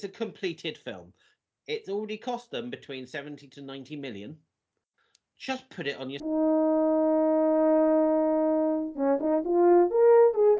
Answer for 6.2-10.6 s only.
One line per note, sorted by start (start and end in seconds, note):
6.20 8.95 D#4
8.95 9.18 C#4
9.20 9.43 D#4
9.44 9.90 F4
9.90 10.34 A#4
10.34 10.57 G#4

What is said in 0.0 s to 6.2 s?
a completed film. It's already cost them between seventy to ninety million. Just put it on your